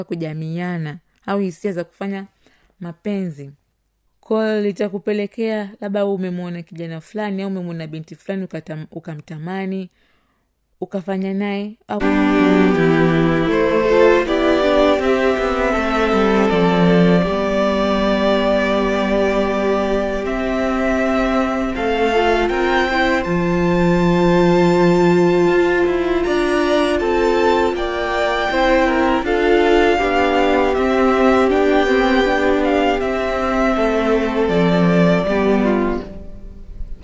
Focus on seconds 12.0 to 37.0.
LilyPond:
<<
  \new Staff \with { instrumentName = "violin" } { \time 4/4 \tempo 4 = 80 g'2 c''4 d''4 | e''2 d''2~ | d''2. e''4~ | e''4 f''4 g''4 a''4~ |
a''2. ais''4 | a''4 g''2 f''4~ | f''4 e''4 g''4. f''8 | e''2 d''2 | }
  \new Staff \with { instrumentName = "violin" } { \time 4/4 d'4 e'4. a'8 g'4~ | g'4 a'2 g'4~ | g'1~ | g'4 a'4 ais'8 c''4.~ |
c''2. d''4 | a'4 d''4 c''8 ais'8 a'4 | g'1~ | g'4 a'2 g'8 f'8 | }
  \new Staff \with { instrumentName = "viola" } { \time 4/4 b2 a8 f'8 e'8 d'8 | c'2. b4~ | b2. c'4~ | c'4. f'4 e'8 f'4~ |
f'1~ | f'2 e'4 f'4 | d'4 c'4 d'8 c'8 d'4 | c'2. b4 | }
  \new Staff \with { instrumentName = "cello" } { \time 4/4 g8 fis8 e4 a4 b4 | c'8 b8 a8 g8 f4 g4~ | g2. c'4~ | c'4 a4 c'4 f4~ |
f2 f'8 e'8 d'4 | c'4 ais4 c'4 d'4 | b4 c'4 b2 | c'4 a4 f4 g4 | }
>>